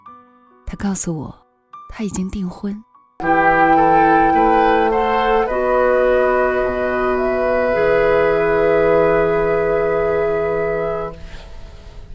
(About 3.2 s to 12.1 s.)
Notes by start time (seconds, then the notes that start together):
3.20 E3 E4 G4 G5
3.76 A4
4.33 A3 B4
4.90 A4 C5 F#5
5.46 B3 F#4 B4 D#5
6.64 B2
7.16 E5
7.73 E3 G#4